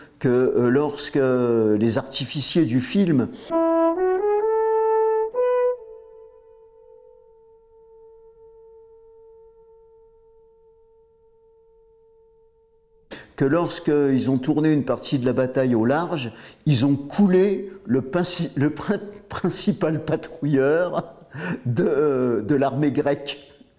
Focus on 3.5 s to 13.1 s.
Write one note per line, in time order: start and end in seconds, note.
3.50 3.96 E4
3.96 4.18 F#4
4.18 4.40 G#4
4.40 5.32 A4
5.33 5.77 B4
5.77 13.10 A4